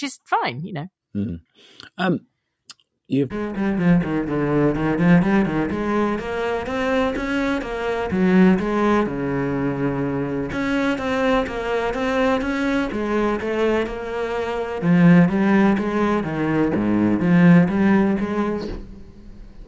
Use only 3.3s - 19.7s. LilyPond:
\new Staff \with { instrumentName = "cello" } { \time 4/4 \tempo 4 = 125 gis8 g8 f8 dis8 d4 dis8 f8 | g8 dis8 gis4 ais4 c'4 | cis'4 ais4 fis4 gis4 | cis2. cis'4 |
c'4 ais4 c'4 cis'4 | gis4 a4 ais2 | f4 g4 gis4 dis4 | gis,4 f4 g4 gis4 | }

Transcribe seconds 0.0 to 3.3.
is fine, you know. Mm. Um, You've